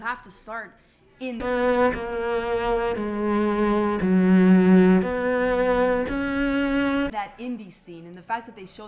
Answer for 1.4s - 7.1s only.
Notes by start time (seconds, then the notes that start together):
1.40 B3
1.93 A#3
2.95 G#3
4.01 F#3
5.02 B3
6.08 C#4